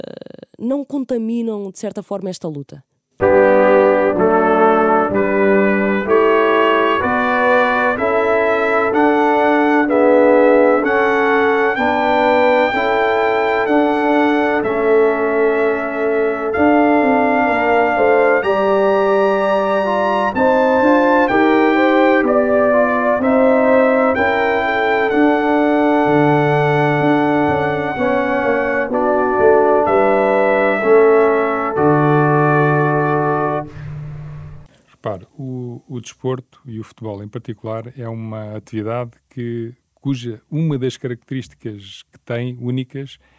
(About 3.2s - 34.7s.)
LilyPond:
<<
  \new Staff \with { instrumentName = "trumpet" } { \time 4/4 \tempo 4 = 63 g'4 a'4 b'4 cis''4 | d''4 e''4 fis''4 e''4 | fis''4 g''2 fis''4 | e''2 f''2 |
ais''2 a''4 g''4 | d''4 e''4 g''4 fis''4~ | fis''2. d''4 | e''2 d''2 | }
  \new Staff \with { instrumentName = "horn" } { \time 4/4 d'2. e'4 | b'4 a'2 gis'4 | a'4 b'4 a'2~ | a'2. ais'8 c''8 |
d''2 c''4 ais'8 c''8 | d''4 c''4 ais'8 a'4.~ | a'2 cis''4 fis'4 | b'4 a'2. | }
  \new Staff \with { instrumentName = "trombone" } { \time 4/4 b4 a4 g4 g'4 | fis'4 e'4 d'4 b4 | cis'4 d'4 e'4 d'4 | cis'2 d'2 |
g'4. f'8 dis'8 f'8 g'4~ | g'8 f'8 dis'4 e'4 d'4~ | d'2 cis'4 d'4~ | d'4 cis'4 fis'2 | }
  \new Staff \with { instrumentName = "tuba" } { \time 4/4 g4 fis4 g4 a4 | b4 cis'4 d'2 | cis'4 b4 cis'4 d'4 | a2 d'8 c'8 ais8 a8 |
g2 c'8 d'8 dis'4 | b4 c'4 cis'4 d'4 | d4 d'8 cis'8 b8 ais8 b8 a8 | g4 a4 d2 | }
>>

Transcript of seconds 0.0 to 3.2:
não contaminam, de certa forma, esta luta?